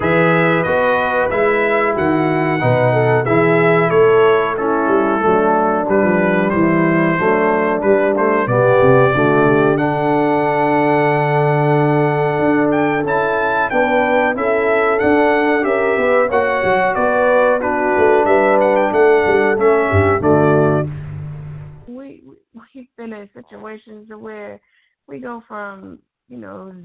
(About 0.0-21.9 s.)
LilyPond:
<<
  \new Staff \with { instrumentName = "trumpet" } { \time 4/4 \tempo 4 = 92 e''4 dis''4 e''4 fis''4~ | fis''4 e''4 cis''4 a'4~ | a'4 b'4 c''2 | b'8 c''8 d''2 fis''4~ |
fis''2.~ fis''8 g''8 | a''4 g''4 e''4 fis''4 | e''4 fis''4 d''4 b'4 | e''8 fis''16 g''16 fis''4 e''4 d''4 | }
  \new Staff \with { instrumentName = "horn" } { \time 4/4 b'2. fis'4 | b'8 a'8 gis'4 a'4 e'4 | d'2 e'4 d'4~ | d'4 g'4 fis'8 g'8 a'4~ |
a'1~ | a'4 b'4 a'2 | ais'8 b'8 cis''4 b'4 fis'4 | b'4 a'4. g'8 fis'4 | }
  \new Staff \with { instrumentName = "trombone" } { \time 4/4 gis'4 fis'4 e'2 | dis'4 e'2 cis'4 | a4 g2 a4 | g8 a8 b4 a4 d'4~ |
d'1 | e'4 d'4 e'4 d'4 | g'4 fis'2 d'4~ | d'2 cis'4 a4 | }
  \new Staff \with { instrumentName = "tuba" } { \time 4/4 e4 b4 gis4 dis4 | b,4 e4 a4. g8 | fis4 g16 f8. e4 fis4 | g4 b,8 c8 d2~ |
d2. d'4 | cis'4 b4 cis'4 d'4 | cis'8 b8 ais8 fis8 b4. a8 | g4 a8 g8 a8 g,8 d4 | }
>>